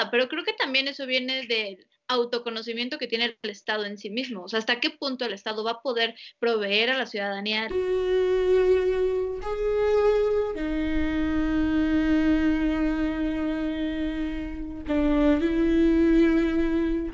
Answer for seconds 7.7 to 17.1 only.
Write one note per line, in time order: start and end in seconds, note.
7.70 9.40 F#4
9.41 10.55 G#4
10.55 14.83 D#4
14.88 15.41 D4
15.41 17.12 E4